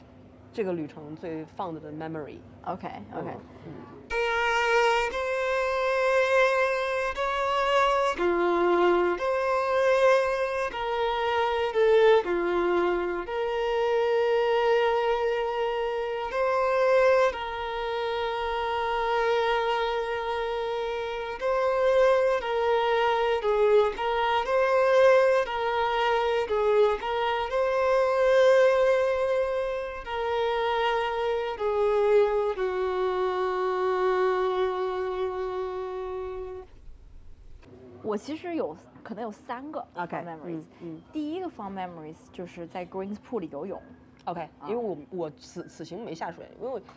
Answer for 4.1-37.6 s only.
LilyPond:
\new Staff \with { instrumentName = "violin" } { \time 4/4 \tempo 4 = 59 ais'4 c''2 cis''4 | f'4 c''4. ais'4 a'8 | f'4 ais'2. | c''4 ais'2.~ |
ais'4 c''4 ais'4 gis'8 ais'8 | c''4 ais'4 gis'8 ais'8 c''4~ | c''4. ais'4. gis'4 | fis'1 | }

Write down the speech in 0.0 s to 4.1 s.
这个旅程最放的的 memory。OK OK 嗯。